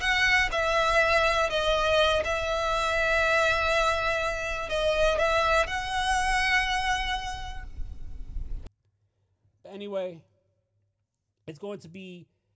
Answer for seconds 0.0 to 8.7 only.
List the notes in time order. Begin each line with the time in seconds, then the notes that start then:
0.00 F#5
0.51 E5
1.49 D#5
2.24 E5
4.69 D#5
5.18 E5
5.66 F#5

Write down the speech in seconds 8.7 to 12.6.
Anyway, it's going to be